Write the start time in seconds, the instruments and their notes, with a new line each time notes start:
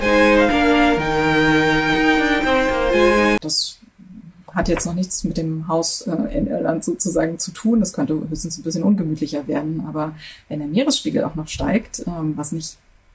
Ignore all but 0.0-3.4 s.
0.00 cello G#3, viola D#4, violin C5 G#5
0.39 violin F5
0.49 cello A#3, viola D4, violin A#4
0.97 cello D#3, viola D#4, violin G5
1.95 cello D#4
2.18 cello D4
2.43 cello C4, violin C5
2.69 cello A#3
2.90 cello G#3, viola F4, violin G#5
3.17 viola D#4